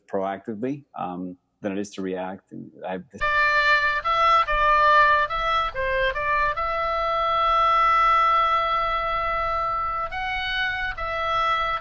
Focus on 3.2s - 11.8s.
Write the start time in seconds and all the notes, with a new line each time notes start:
3.20 D5
4.04 E5
4.46 D5
5.28 E5
5.74 C5
6.14 D5
6.55 E5
10.11 F#5
10.96 E5